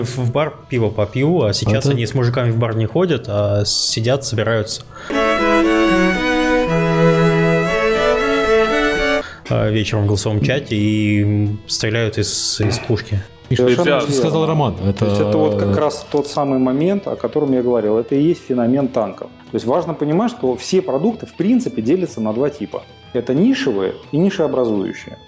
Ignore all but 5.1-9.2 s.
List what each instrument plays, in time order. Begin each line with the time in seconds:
5.10 cello A3, viola C#4, violin C#5 E5
5.24 viola D#4
5.37 cello G#3, viola E4, violin B4
5.62 cello A3, violin C#5 F#5
5.89 cello F#3
6.14 cello B3, viola D#4, violin B4
6.66 cello E3, viola G#4, violin E5
7.65 viola A4, violin C#5
7.71 cello A3
7.94 cello B3, violin D5
8.16 cello C#4, violin E5
8.44 cello A3
8.70 cello D4, violin F#5
8.97 cello C#4, violin D5